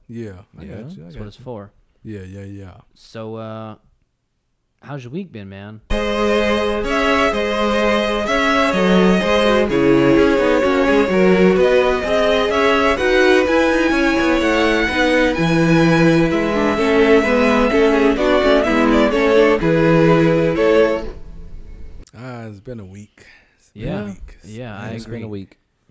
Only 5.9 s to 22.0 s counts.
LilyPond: <<
  \new Staff \with { instrumentName = "violin" } { \time 4/4 \tempo 4 = 127 dis''2 e''4 dis''4~ | dis''4 e''4 dis''2 | cis''1 | dis''2 e''4 fis''4 |
gis''2 fis''2 | gis''2 e''2~ | e''2 d''4 e''8 d''8 | cis''4 b'2 cis''4 | }
  \new Staff \with { instrumentName = "violin" } { \time 4/4 c''2 cis''4 c''4~ | c''4 cis''2 c''4 | gis'2 fis'8 gis'8 ais'4 | b'4 dis''4 cis''4 b'4~ |
b'4 cis''2 b'4~ | b'2. a'4 | b'4 a'8 gis'8 fis'4 e'4 | a'4 gis'2 a'4 | }
  \new Staff \with { instrumentName = "viola" } { \time 4/4 gis'1~ | gis'2 a'4 gis'8 fis'8 | e'4. dis'8 cis'4 fis'4~ | fis'4 gis'2 fis'4 |
e'2. dis'4 | e'2~ e'8 d'8 cis'4 | b4 cis'4 d'8 cis'8 b4 | cis'8 d'8 e'2. | }
  \new Staff \with { instrumentName = "cello" } { \time 4/4 gis2 cis'4 gis4~ | gis4 cis'4 fis4 gis4 | cis4 cis'8 b8 ais8 gis8 fis4 | b4 c'4 cis'4 dis'4 |
e'8 dis'8 cis'8 b8 a4 b4 | e2 gis4 a4 | gis4 a4 b8 a8 gis4 | a4 e2 a4 | }
>>